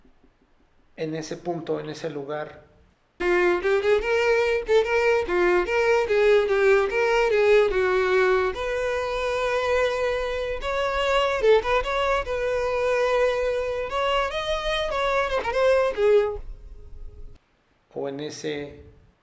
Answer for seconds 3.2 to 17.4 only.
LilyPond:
\new Staff \with { instrumentName = "violin" } { \time 4/4 \tempo 4 = 146 f'4 g'8 gis'8 ais'4. a'8 | ais'4 f'4 ais'4 gis'4 | g'4 ais'4 gis'4 fis'4~ | fis'4 b'2.~ |
b'2 cis''2 | a'8 b'8 cis''4 b'2~ | b'2 cis''4 dis''4~ | dis''8 cis''4 c''16 ais'16 c''4 gis'4 | }